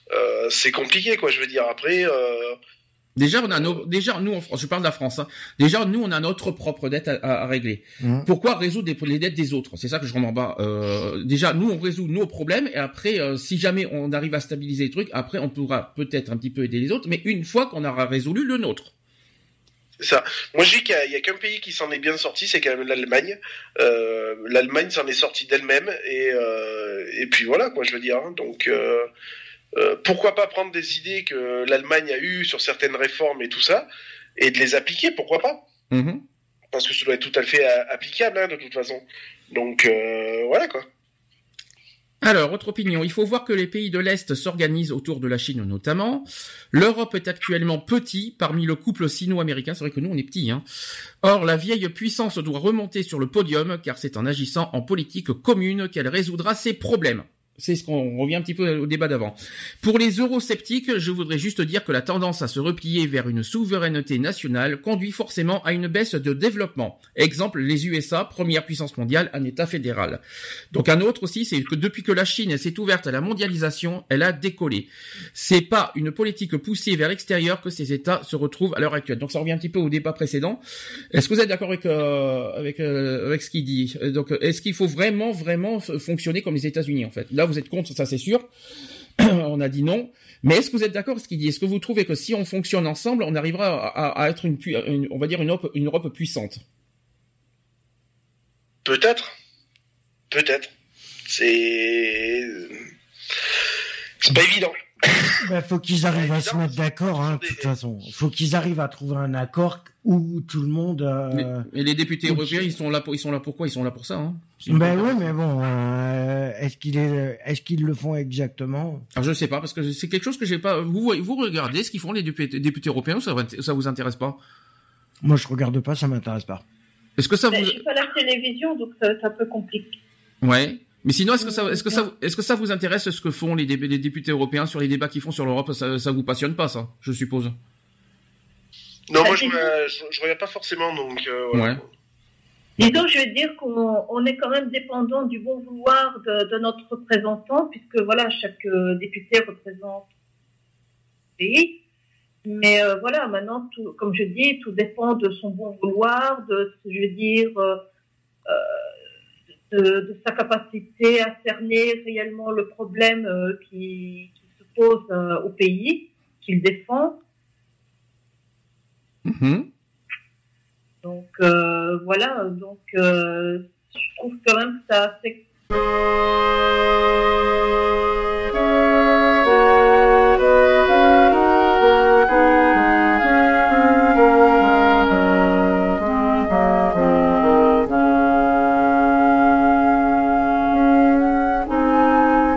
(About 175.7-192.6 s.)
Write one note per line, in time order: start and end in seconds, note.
175.70 178.51 G#3
175.70 179.45 G#4
175.70 178.53 C5
175.70 178.52 D#5
178.52 179.44 C#4
178.52 180.38 C#5
178.52 179.44 E5
179.44 180.37 A#3
179.44 182.27 F#4
179.44 180.38 F#5
180.38 180.85 B3
180.38 181.31 B4
180.38 180.86 D#5
180.87 181.31 C#4
180.87 181.33 F5
181.31 181.78 D#4
181.31 182.24 A#4
181.31 183.18 F#5
181.80 182.26 A#3
182.27 182.74 B3
182.27 183.20 D#4
182.27 184.15 G#4
182.74 183.20 G#3
183.18 186.02 C#4
183.18 183.68 C#4
183.18 185.06 F5
183.68 184.15 C4
184.15 184.60 A#3
184.15 186.00 A#4
184.60 185.07 G#3
185.06 185.99 F#3
185.06 187.88 D#5
185.99 186.46 G#3
185.99 186.47 C4
185.99 192.56 G#4
186.47 186.93 F#3
186.47 186.94 A#3
186.93 187.40 F3
186.93 187.87 C4
187.41 187.87 D#3
187.87 190.68 C#3
187.87 191.62 C#4
187.87 191.17 F5
190.71 191.65 C#4
191.18 191.65 F#5
191.65 192.57 C4
191.65 192.57 D#4
191.65 192.57 G#5